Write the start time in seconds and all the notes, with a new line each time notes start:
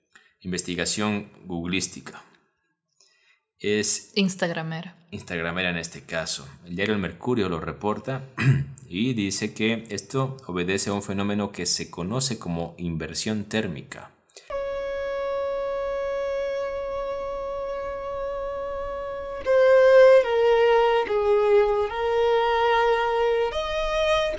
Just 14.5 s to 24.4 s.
14.50 C#5
19.45 C5
20.23 A#4
21.08 G#4
21.89 A#4
23.51 D#5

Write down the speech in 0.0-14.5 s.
investigación googlística. Es Instagramera. Instagramera en este caso. El diario El Mercurio lo reporta y dice que esto obedece a un fenómeno que se conoce como inversión térmica.